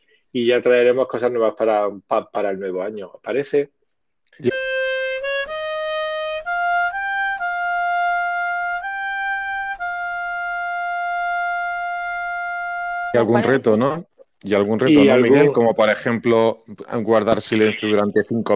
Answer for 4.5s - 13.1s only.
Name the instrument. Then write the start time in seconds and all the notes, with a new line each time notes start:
clarinet
4.50 C5
5.22 C#5
5.46 D#5
6.45 F5
6.91 G5
7.38 F5
8.81 G5
9.78 F5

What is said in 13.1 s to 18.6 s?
algún reto, ¿no? Y algún reto, ¿no, Miguel? Como por ejemplo guardar silencio durante cinco